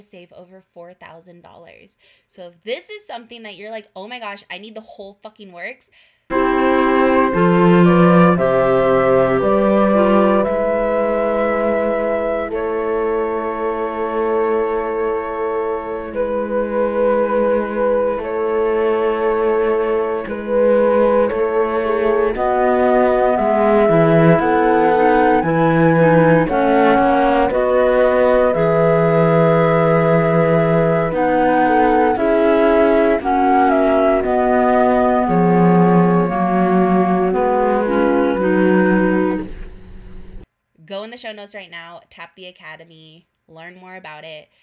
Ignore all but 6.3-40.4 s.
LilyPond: <<
  \new Staff \with { instrumentName = "flute" } { \time 4/4 \tempo 4 = 58 c''4. d''8 e''4 d''4 | e''2 cis''2~ | cis''4. b'2 cis''8~ | cis''4. b'4 cis''4 dis''8~ |
dis''8 e''4 fis''4 gis''4 fis''8~ | fis''8 dis''4 e''2~ e''8 | fis''4 e''4 fis''8 e''8 dis''4 | cis''2 b'2 | }
  \new Staff \with { instrumentName = "horn" } { \time 4/4 g'4 a'8 b'8 c''4 b'4~ | b'2 a'2~ | a'4. b'2 a'8~ | a'4. b'4 a'8 gis'8 fis'8~ |
fis'8 gis'4 a'4 b'4 cis''8~ | cis''8 b'2.~ b'8~ | b'8 a'8 gis'4 fis'2 | gis'4 fis'4. f'8 fis'4 | }
  \new Staff \with { instrumentName = "clarinet" } { \time 4/4 e'4 f'4 g'4. f'8 | e'1~ | e'1~ | e'2.~ e'8 b8~ |
b4 e'4 dis'8 e'8 dis'8 cis'8~ | cis'8 fis'4 gis'2~ gis'8 | dis'4 e'4 cis'4 b4~ | b4 ais4 b8 cis'8 dis'4 | }
  \new Staff \with { instrumentName = "cello" } { \time 4/4 c'4 f4 c4 g4 | gis2 a2~ | a4. gis2 a8~ | a4. gis4 a4 b8~ |
b8 gis8 e8 b4 e4 a8 | ais8 b4 e2~ e8 | b4 cis'4 ais4 b4 | f4 fis4 gis4 fis4 | }
>>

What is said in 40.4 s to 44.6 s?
go in the show notes right now, tap the academy, learn more about it.